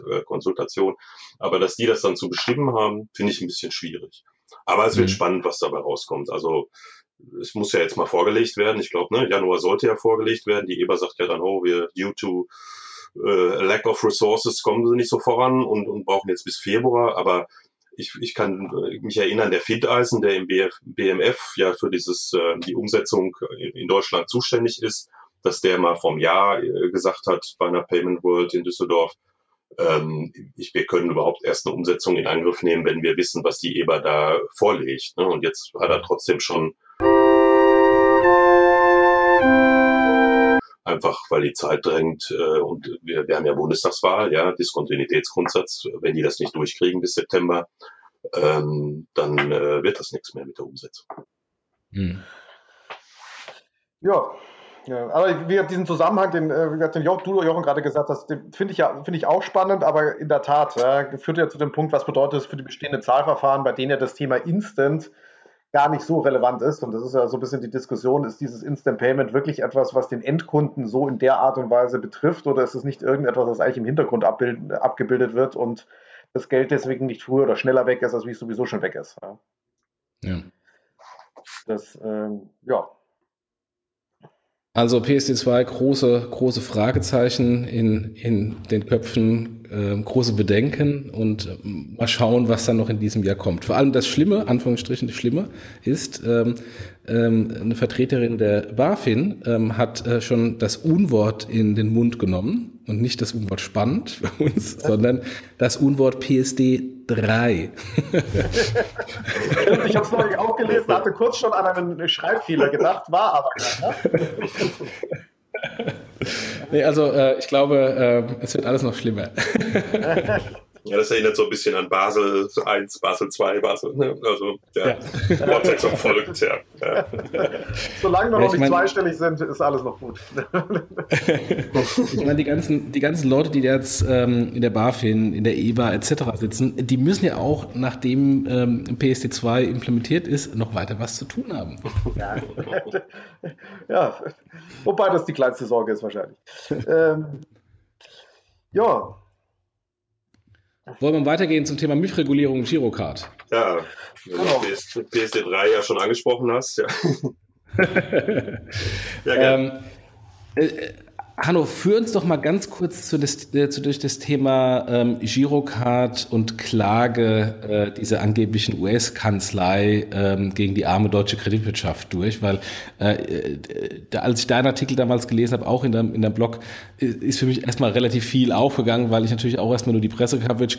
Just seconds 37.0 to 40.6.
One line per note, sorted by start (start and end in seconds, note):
37.00 38.20 E4
37.00 38.21 G4
37.00 40.01 C5
37.00 38.22 A#5
38.21 39.41 F4
38.21 39.42 F4
38.21 39.41 A5
39.41 40.60 C4
39.41 40.60 E4
39.41 40.60 G5
40.04 40.60 A#4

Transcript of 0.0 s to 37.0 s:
äh, Konsultation. Aber dass die das dann zu bestimmen haben, finde ich ein bisschen schwierig. Aber es wird mhm. spannend, was dabei rauskommt. Also es muss ja jetzt mal vorgelegt werden. Ich glaube, ne, Januar sollte ja vorgelegt werden. Die EBA sagt ja dann, oh, wir due to äh, lack of resources kommen sie nicht so voran und, und brauchen jetzt bis Februar. Aber ich, ich kann mich erinnern, der Findeisen, der im BF, BMF ja für dieses äh, die Umsetzung in Deutschland zuständig ist, dass der mal vom Jahr äh, gesagt hat bei einer Payment World in Düsseldorf, ähm, ich, wir können überhaupt erst eine Umsetzung in Angriff nehmen, wenn wir wissen, was die EBA da vorlegt. Ne? Und jetzt hat er trotzdem schon